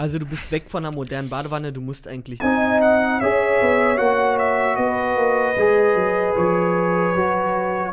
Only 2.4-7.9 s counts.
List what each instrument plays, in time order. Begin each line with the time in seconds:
2.40 tuba C4, trombone D#4, horn D#5, trumpet G#5
2.81 trumpet F#5
3.18 tuba C#4, trombone G#4, horn C#5, trumpet E5
3.61 tuba B3
3.97 tuba A#3, trombone F#4, trumpet F#5
4.38 trumpet E5
4.76 tuba B3, horn B4, trumpet D#5
5.16 tuba A#3
5.56 tuba G#3, trombone G#4
5.94 tuba F#3
6.36 tuba F3, trumpet C#5
7.15 tuba F#3, trombone F#4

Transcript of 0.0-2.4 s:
Also du bist weg von einer modernen Badewanne, du musst eigentlich.